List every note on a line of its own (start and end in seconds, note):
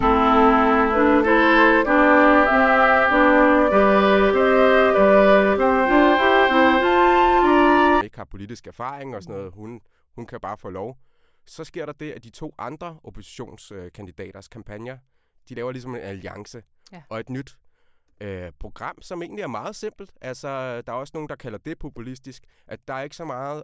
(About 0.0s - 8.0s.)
0.00 1.85 A3
0.00 0.93 C4
0.00 1.23 E4
0.00 0.89 A4
0.92 1.24 D4
0.92 1.23 B4
1.23 1.85 E4
1.23 1.84 A4
1.23 1.84 C5
1.84 2.47 B3
1.84 2.47 D4
1.84 3.70 G4
1.84 2.45 D5
2.45 3.09 C4
2.45 3.10 C4
2.45 3.07 E5
3.09 3.71 B3
3.09 3.70 D4
3.09 4.33 D5
3.70 4.32 G3
3.70 5.85 G4
3.70 4.32 B4
4.32 4.94 C4
4.32 4.93 C5
4.32 4.94 D#5
4.93 5.57 G3
4.93 5.55 B4
4.93 5.56 D5
5.57 5.87 C4
5.57 7.42 C5
5.57 6.83 G5
5.85 6.18 D4
5.85 6.16 F4
6.18 6.48 E4
6.18 6.49 G4
6.48 6.79 C4
6.48 6.78 E4
6.78 8.01 F4
6.78 7.42 F4
6.78 7.44 A5
7.42 8.01 D4
7.42 8.01 D5
7.42 8.01 A#5